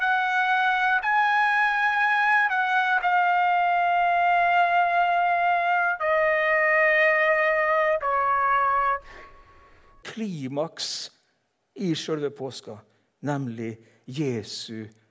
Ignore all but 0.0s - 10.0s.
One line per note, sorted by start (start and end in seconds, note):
0.00 1.00 F#5
1.02 2.50 G#5
2.50 3.00 F#5
3.02 5.99 F5
5.99 7.99 D#5
8.01 9.01 C#5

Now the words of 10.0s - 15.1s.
klimaks i selve påska, nemlig Jesu